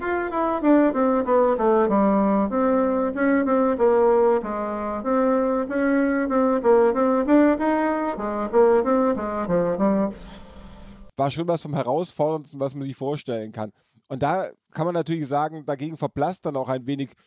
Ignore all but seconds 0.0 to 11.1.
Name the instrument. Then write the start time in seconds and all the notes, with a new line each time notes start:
bassoon
0.00 F4
0.30 E4
0.61 D4
0.93 C4
1.24 B3
1.57 A3
1.88 G3
2.49 C4
3.15 C#4
3.45 C4
3.78 A#3
4.42 G#3
5.03 C4
5.68 C#4
6.28 C4
6.63 A#3
6.93 C4
7.25 D4
7.58 D#4
8.17 G#3
8.52 A#3
8.83 C4
9.16 G#3
9.47 F3
9.78 G3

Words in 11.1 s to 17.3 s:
war schon was vom Herausforderndsten, was man sich vorstellen kann. Und da kann man natürlich sagen, dagegen verblasst dann auch ein wenig